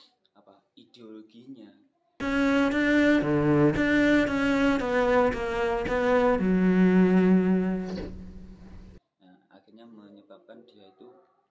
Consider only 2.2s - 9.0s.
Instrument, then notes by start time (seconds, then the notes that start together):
cello
2.20 C#4
2.72 D4
3.21 D3
3.76 D4
4.27 C#4
4.79 B3
5.32 A#3
5.87 B3
6.39 F#3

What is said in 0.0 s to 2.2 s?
apa ideologinya.